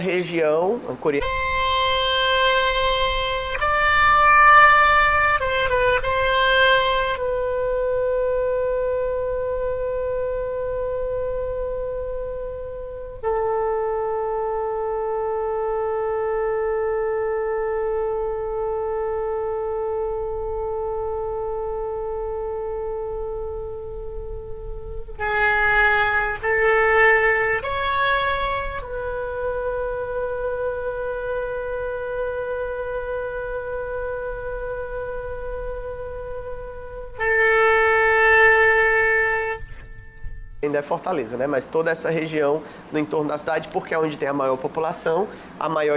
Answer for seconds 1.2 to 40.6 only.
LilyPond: \new Staff \with { instrumentName = "oboe" } { \time 4/4 \tempo 4 = 50 c''2 d''4. c''16 b'16 | c''4 b'2.~ | b'2 a'2~ | a'1~ |
a'1 | gis'4 a'4 cis''4 b'4~ | b'1~ | b'2 a'2 | }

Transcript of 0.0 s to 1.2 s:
região, Ancori